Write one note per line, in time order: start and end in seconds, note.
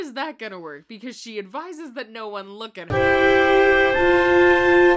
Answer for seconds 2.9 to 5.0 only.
2.90 3.95 E4
2.90 3.93 G4
2.90 4.96 C5
2.90 3.93 G5
3.93 4.96 F4
3.93 4.96 A5